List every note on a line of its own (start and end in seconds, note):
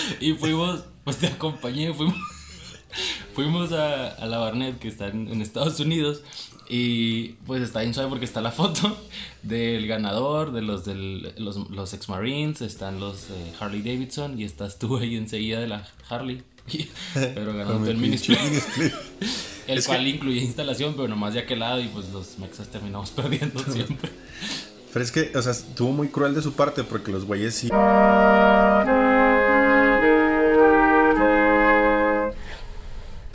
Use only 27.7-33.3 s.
27.70 28.85 G3
27.70 28.82 A#3
27.70 28.84 A#4
27.70 28.85 D#5
28.82 29.99 G#3
28.82 29.39 C4
28.82 30.57 G#4
28.82 30.01 C5
29.46 29.97 C#4
29.97 31.14 D#3
29.97 32.28 D#4
29.97 31.17 A#4
30.58 31.14 G4
31.14 32.32 G#3
31.14 32.30 G#4
31.14 32.34 C5